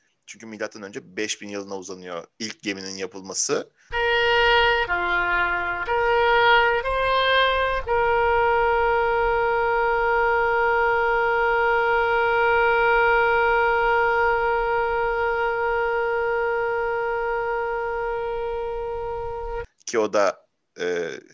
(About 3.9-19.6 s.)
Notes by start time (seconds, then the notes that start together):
3.92 A#4
4.87 F4
5.87 A#4
6.83 C5
7.86 A#4